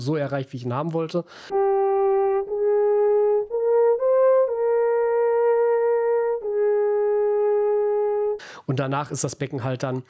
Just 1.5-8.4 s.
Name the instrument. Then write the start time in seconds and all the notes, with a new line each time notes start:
horn
1.50 G4
2.47 G#4
3.50 A#4
3.99 C5
4.48 A#4
6.41 G#4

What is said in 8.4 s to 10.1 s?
Und danach ist das Becken halt dann